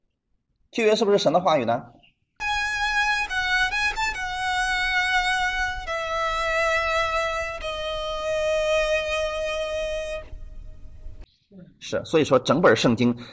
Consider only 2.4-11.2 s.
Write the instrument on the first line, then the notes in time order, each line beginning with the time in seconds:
violin
2.40 G#5
3.29 F#5
3.71 G#5
3.95 A5
4.14 F#5
5.86 E5
7.61 D#5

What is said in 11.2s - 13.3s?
是，所以说整本圣经